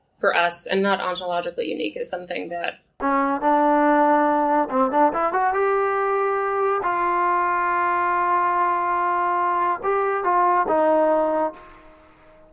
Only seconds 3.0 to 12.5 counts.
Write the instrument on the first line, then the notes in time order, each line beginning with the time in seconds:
trombone
3.00 C#4
3.41 D4
4.70 C4
4.91 D4
5.13 E4
5.32 F#4
5.53 G4
6.82 F4
9.83 G4
10.24 F4
10.68 D#4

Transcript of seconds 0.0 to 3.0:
for us and not ontologically unique is something that